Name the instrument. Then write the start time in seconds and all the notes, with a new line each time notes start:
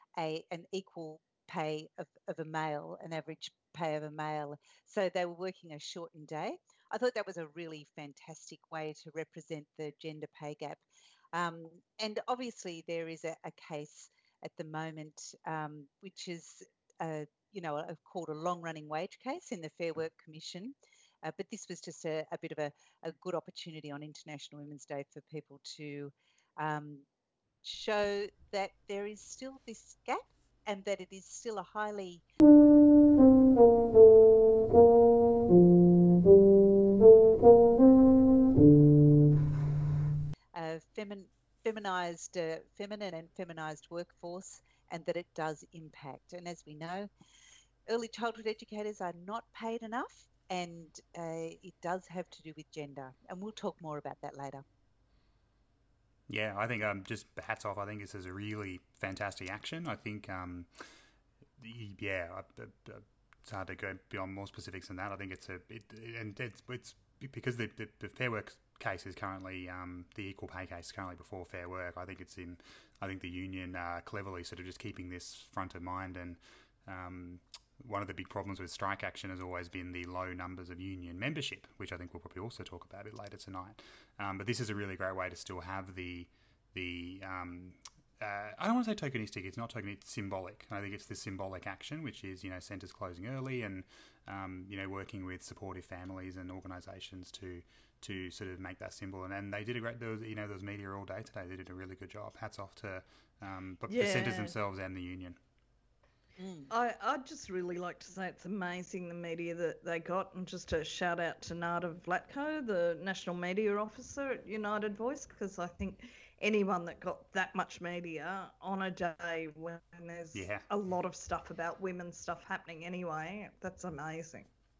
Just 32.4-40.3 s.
tuba
32.40 D4
33.17 C4
33.55 A#3
33.92 A3
34.73 A#3
35.48 F3
36.24 G3
37.00 A3
37.42 A#3
37.78 C4
38.56 D3